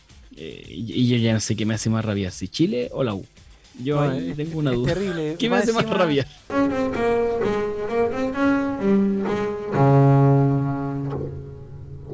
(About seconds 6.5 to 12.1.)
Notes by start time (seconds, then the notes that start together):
6.50 C#4
6.70 C4
6.94 A#3
7.43 G#3
7.88 A#3
8.12 C4
8.33 C#4
8.78 G3
9.27 G#3
9.74 C#3